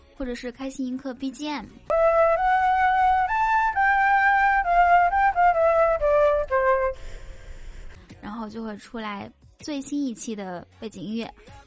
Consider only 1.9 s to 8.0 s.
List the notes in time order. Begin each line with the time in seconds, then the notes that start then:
1.90 E5
2.36 F#5
3.27 A5
3.74 G5
4.64 F5
5.10 G5
5.35 F5
5.53 E5
6.00 D5
6.49 C5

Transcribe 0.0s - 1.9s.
或者是开心一刻 BGM，